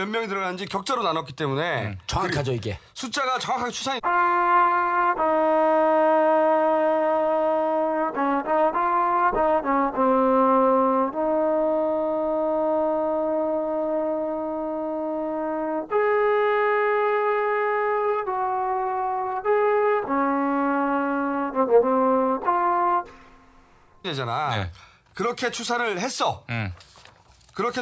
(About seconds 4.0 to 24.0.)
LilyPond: \new Staff \with { instrumentName = "trombone" } { \time 4/4 \tempo 4 = 101 f'2 dis'2~ | dis'2. cis'8 dis'8 | f'4 dis'8 cis'8 c'2 | dis'1~ |
dis'1 | gis'1 | fis'2 gis'4 cis'4~ | cis'4. c'16 ais16 c'4 f'4 | }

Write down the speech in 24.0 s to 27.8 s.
되잖아. 그렇게 추산을 했어. 그렇게